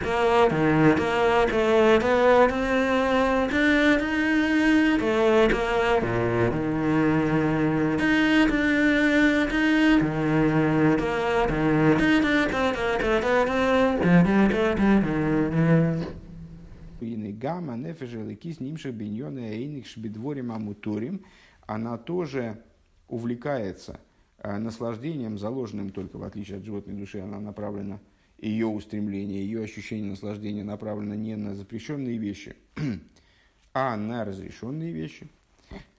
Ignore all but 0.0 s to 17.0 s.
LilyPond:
\new Staff \with { instrumentName = "cello" } { \time 4/4 \tempo 4 = 120 ais4 dis4 ais4 a4 | b4 c'2 d'4 | dis'2 a4 ais4 | ais,4 dis2. |
dis'4 d'2 dis'4 | dis2 ais4 dis4 | dis'8 d'8 c'8 ais8 a8 b8 c'4 | f8 g8 a8 g8 dis4 e4 | }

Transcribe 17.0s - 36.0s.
и негама нефежа ликиз нимша биньона эйник шбидворим амутурим. Она тоже увлекается э, наслаждением, заложенным только в отличие от животной души, она направлена, ее устремление, ее ощущение наслаждения направлено не на запрещенные вещи, а на разрешенные вещи–